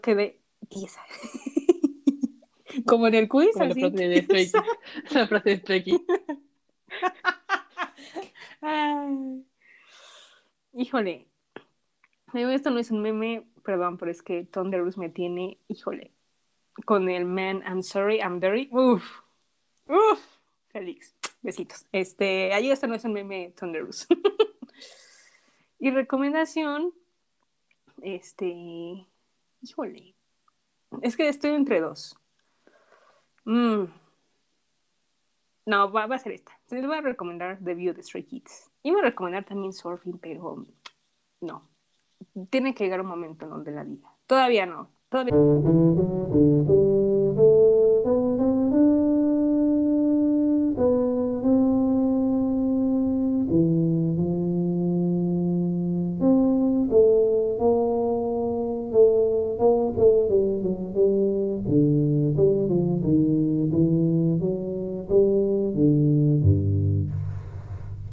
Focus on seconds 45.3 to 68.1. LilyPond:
\new Staff \with { instrumentName = "tuba" } { \time 4/4 \tempo 4 = 88 d8 e8 fis8 d8 g4 a4 | b8 c'8 d'2. | b4 c'2. | e4 f2. |
c'4 a4 ais2 | a4 ais8 a8 g8 fis8 g4 | d4 g8 f8 dis4 e4 | fis4 g4 d4 g,4 | }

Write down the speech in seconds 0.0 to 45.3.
quedé tiesa. Como en el quiz, Como la así. frase de Kids. La frase de. Ay. Híjole. Esto no es un meme, perdón, pero es que Thunderous me tiene, híjole, con el man, I'm sorry, I'm very, uff, uff, Félix, besitos. Este, ahí esto no es un meme, Thunderous. y recomendación, este, híjole, es que estoy entre dos. Mm. No, va, a ser esta. Les voy a recomendar The View de Stray Kids. Iba a recomendar también Surfing, pero no. Tiene que llegar un momento en donde la diga. Todavía no. Todavía